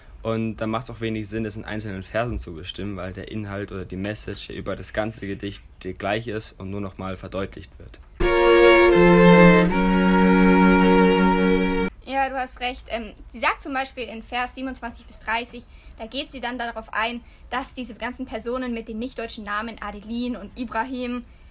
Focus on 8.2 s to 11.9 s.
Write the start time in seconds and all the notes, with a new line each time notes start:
8.20 A#3 F4 A#4 C#5
8.90 F3 A4 C5
9.32 D#4
9.68 F#3 C#4 A#4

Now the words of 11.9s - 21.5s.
Ja, du hast recht. Ähm, sie sagt zum Beispiel in Vers 27 bis 30, da geht sie dann darauf ein, dass diese ganzen Personen mit den nicht-deutschen Namen Adeline und Ibrahim